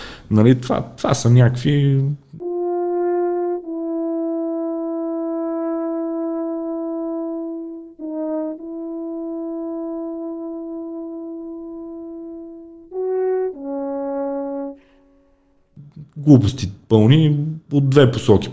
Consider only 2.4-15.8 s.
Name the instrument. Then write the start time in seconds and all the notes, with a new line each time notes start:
horn
2.40 F4
3.63 E4
7.99 D#4
8.58 E4
12.91 F#4
13.53 C#4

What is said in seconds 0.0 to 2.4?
Нали, това, това са някакви